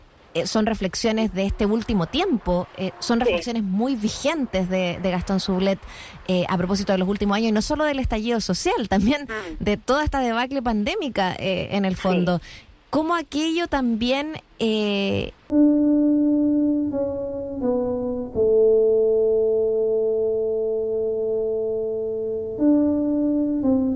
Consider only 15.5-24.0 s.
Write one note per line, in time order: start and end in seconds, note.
15.50 16.91 D4
16.91 17.61 C#4
17.61 18.31 B3
18.34 22.58 A3
22.58 23.62 D4
23.62 23.96 C4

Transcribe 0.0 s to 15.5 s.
eh, son reflexiones de este último tiempo, son reflexiones muy vigentes de, de Gastón Sublet a propósito de los últimos años, y no solo del estallido social, también de toda esta debacle pandémica en el fondo. ¿Cómo aquello también, y,